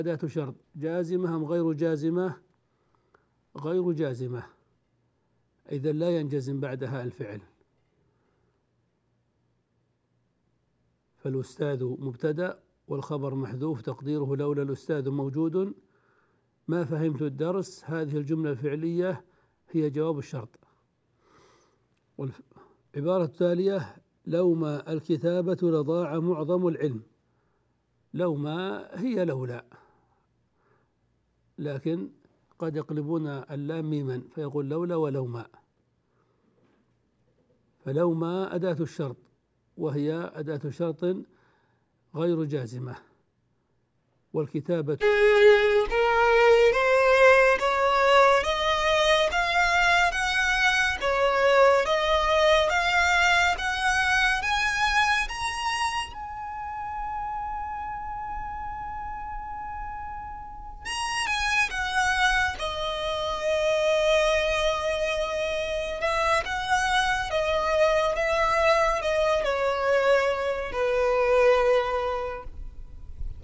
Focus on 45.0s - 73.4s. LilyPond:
\new Staff \with { instrumentName = "violin" } { \time 4/4 \tempo 4 = 70 gis'4 ais'4 c''4 cis''4 | dis''4 f''4 fis''4 cis''4 | dis''4 f''4 fis''4 gis''4 | ais''4 gis''2.~ |
gis''2~ gis''8 ais''8 gis''8 fis''8~ | fis''8 dis''2.~ dis''8~ | dis''8 e''8 fis''4 dis''4 e''4 | dis''8 cis''4. b'2 | }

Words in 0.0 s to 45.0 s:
أداة شرط. جازمة أم غير جازمة؟ غير جازمة. إذا لا ينجزم بعدها الفعل. فالأستاذ مبتدأ والخبر محذوف تقديره لولا الأستاذ موجود. ما فهمت الدرس؟ هذه الجملة الفعلية هي جواب الشرط. والعبارة التالية لو ما الكتابة لضاع معظم العلم. لو ما هي لولا لكن قد يقلبون اللام ميما فيقول لولا ولو ما. فلو ما أداة الشرط. وهي أداة شرط غير جازمة. والكتابة